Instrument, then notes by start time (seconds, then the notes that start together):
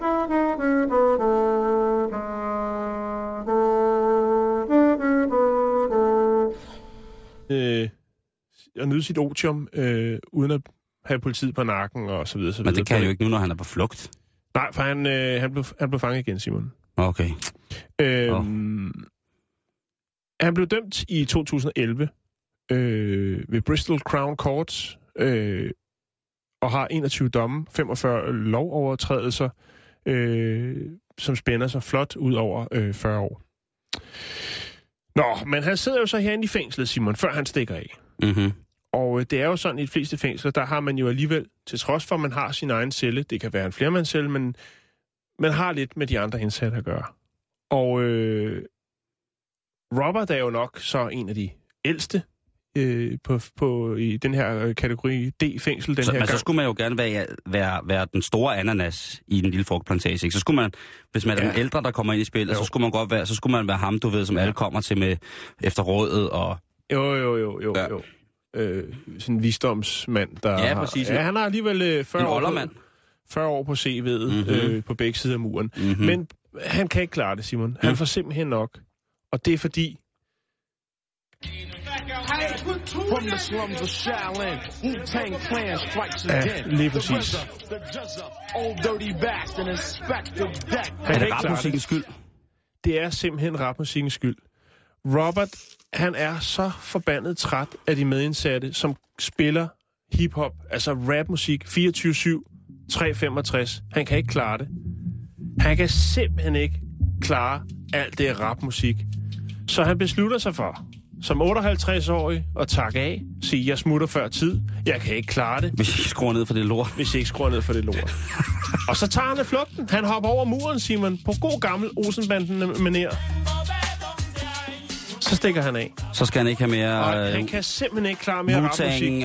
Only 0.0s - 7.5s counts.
bassoon
0.00 E4
0.28 D#4
0.57 C#4
0.89 B3
1.17 A3
2.11 G#3
3.45 A3
4.67 D4
4.97 C#4
5.29 B3
5.88 A3